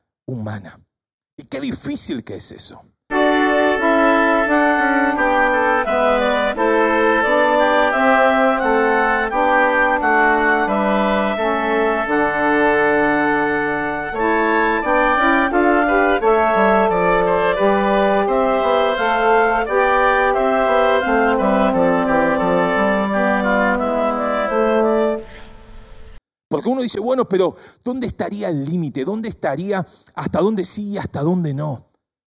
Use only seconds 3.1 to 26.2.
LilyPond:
<<
  \new Staff \with { instrumentName = "clarinet" } { \time 4/4 \tempo 4 = 87 d''4 e''4 fis''4 g''4 | e''8 d''8 c''4 d''4 e''4 | fis''4 g''4 fis''4 e''4~ | e''4 fis''2. |
a''4 g''4 f''4 e''4 | d''2 e''4 f''4 | g''4 e''4 f''8 e''8 d''4~ | d''2 e''8 d''8 c''8 d''8 | }
  \new Staff \with { instrumentName = "oboe" } { \time 4/4 a'2. g'8 a'8 | b'4 a'4. g'4. | a'4 g'4 fis'4 b'4 | a'1 |
cis''4 d''4 a'8 b'8 cis''4 | d''8 c''8 b'4 c''2 | d''4 c''4. b'8 a'8 g'8 | a'4 g'8 f'8 e'2 | }
  \new Staff \with { instrumentName = "saxophone" } { \time 4/4 fis'4 e'4 d'2 | b4 e'4 d'4 c'4~ | c'4 d'2. | cis'4 d'2. |
e'4 d'8 e'8 f'8 g'8 a'4~ | a'4 g'2 a'4 | g'2 c'2~ | c'4 b2 a4 | }
  \new Staff \with { instrumentName = "bassoon" } { \time 4/4 d'4 cis'4 d'8 cis'8 b4 | gis4 a4 b4 c'4 | a4 b4 a4 g4 | a4 d2. |
a4 b8 cis'8 d'4 a8 g8 | f4 g4 c'8 b8 a4 | b4 c'8 b8 a8 g8 f8 e8 | f8 g4. gis4 a4 | }
>>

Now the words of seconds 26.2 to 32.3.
Porque uno dice, bueno, pero ¿dónde estaría el límite? ¿Dónde estaría hasta dónde sí y hasta dónde no?